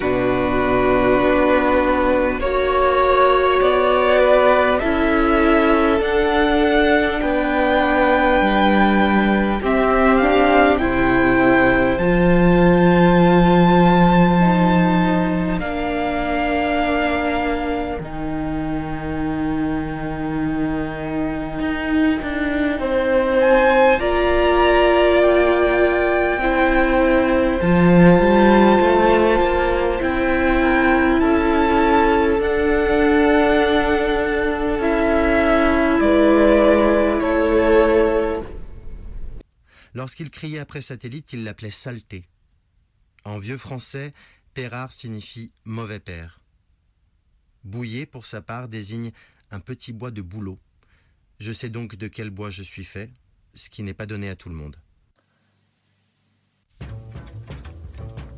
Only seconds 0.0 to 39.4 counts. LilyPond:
<<
  \new Staff \with { instrumentName = "violin" } { \time 4/4 \tempo 4 = 50 b'2 cis''4 d''4 | e''4 fis''4 g''2 | e''8 f''8 g''4 a''2~ | a''4 f''2 g''4~ |
g''2.~ g''8 gis''8 | ais''4 g''2 a''4~ | a''4 g''4 a''4 fis''4~ | fis''4 e''4 d''4 cis''4 | }
  \new Staff \with { instrumentName = "violin" } { \time 4/4 fis'2 cis''4. b'8 | a'2 b'2 | g'4 c''2.~ | c''4 ais'2.~ |
ais'2. c''4 | d''2 c''2~ | c''4. ais'8 a'2~ | a'2 b'4 a'4 | }
  \new Staff \with { instrumentName = "viola" } { \time 4/4 d'2 fis'2 | e'4 d'2. | c'8 d'8 e'4 f'2 | dis'4 d'2 dis'4~ |
dis'1 | f'2 e'4 f'4~ | f'4 e'2 d'4~ | d'4 e'2. | }
  \new Staff \with { instrumentName = "cello" } { \time 4/4 b,4 b4 ais4 b4 | cis'4 d'4 b4 g4 | c'4 c4 f2~ | f4 ais2 dis4~ |
dis2 dis'8 d'8 c'4 | ais2 c'4 f8 g8 | a8 ais8 c'4 cis'4 d'4~ | d'4 cis'4 gis4 a4 | }
>>